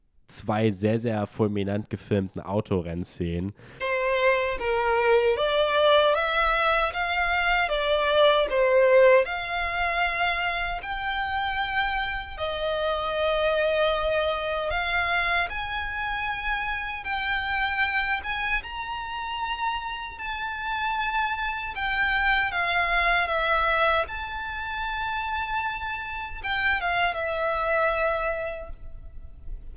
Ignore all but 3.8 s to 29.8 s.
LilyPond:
\new Staff \with { instrumentName = "violin" } { \time 4/4 \tempo 4 = 77 c''4 ais'4 d''4 e''4 | f''4 d''4 c''4 f''4~ | f''4 g''2 dis''4~ | dis''2 f''4 gis''4~ |
gis''4 g''4. gis''8 ais''4~ | ais''4 a''2 g''4 | f''4 e''4 a''2~ | a''4 g''8 f''8 e''2 | }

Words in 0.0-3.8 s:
zwei sehr, sehr fulminant gefilmten Autorennszenen.